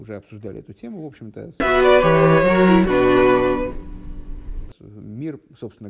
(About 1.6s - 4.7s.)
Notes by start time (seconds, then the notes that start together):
1.60 B3 F#4 B4 E5
1.83 D5
2.01 E3 G4 C#5
2.42 F#3 F#4 A#4
2.67 E4
2.85 B2 D4 F#4 B4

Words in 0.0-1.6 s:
уже обсуждали эту тему, в общем-то,